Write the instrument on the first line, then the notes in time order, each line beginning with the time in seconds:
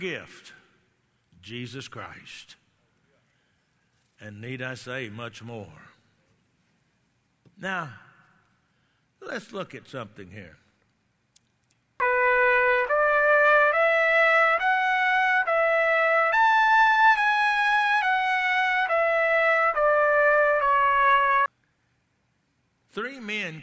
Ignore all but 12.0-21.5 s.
trumpet
12.00 B4
12.88 D5
13.73 E5
14.59 F#5
15.46 E5
16.32 A5
17.16 G#5
18.02 F#5
18.88 E5
19.75 D5
20.60 C#5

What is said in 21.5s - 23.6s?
Three men